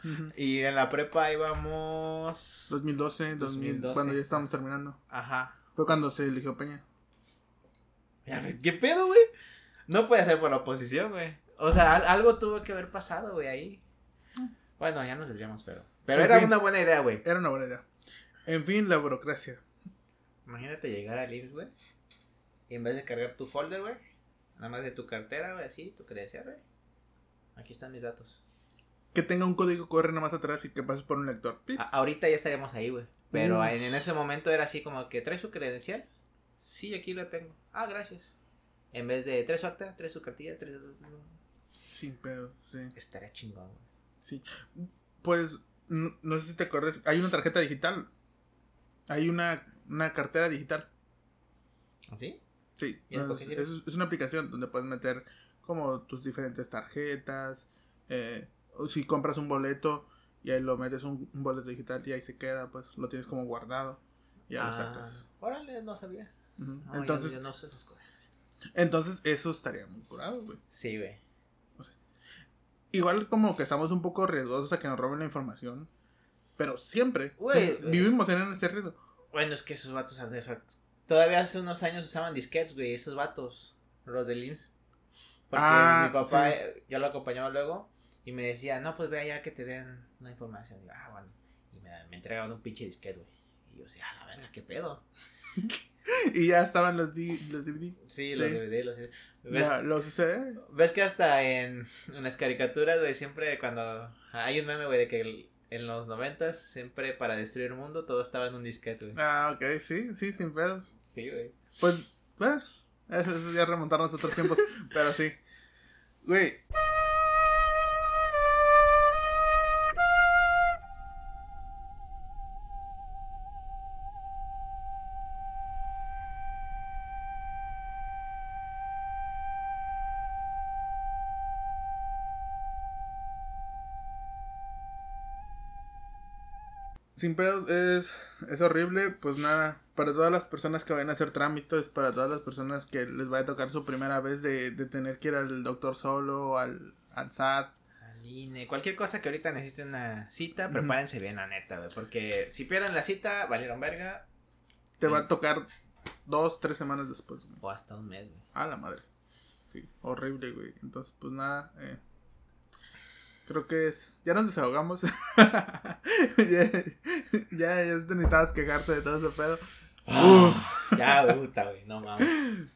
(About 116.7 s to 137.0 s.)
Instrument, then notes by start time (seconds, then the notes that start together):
flute
116.73 D#5
118.32 D5
119.11 D#5
119.96 F5
120.75 G5